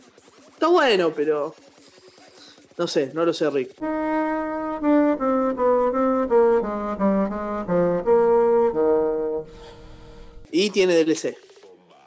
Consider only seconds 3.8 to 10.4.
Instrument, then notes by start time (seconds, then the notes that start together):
bassoon
3.80 D#4
4.81 D4
5.18 C4
5.56 B3
5.91 C4
6.29 A#3
6.61 G#3
6.98 G3
7.28 G#3
7.67 F3
8.04 A#3
8.72 D#3